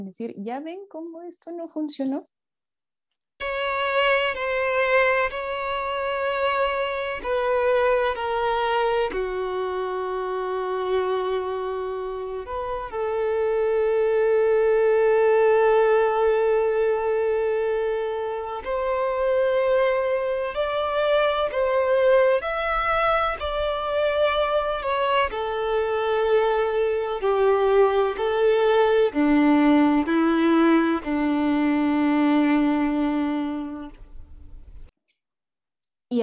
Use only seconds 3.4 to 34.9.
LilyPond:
\new Staff \with { instrumentName = "violin" } { \time 4/4 \tempo 4 = 63 cis''4 c''4 cis''2 | b'4 ais'4 fis'2~ | fis'4. b'8 a'2~ | a'1 |
c''2 d''4 c''4 | e''4 d''4. cis''8 a'4~ | a'4 g'4 a'4 d'4 | e'4 d'2. | }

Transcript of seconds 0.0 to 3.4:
decir, ya ven cómo esto no funcionó.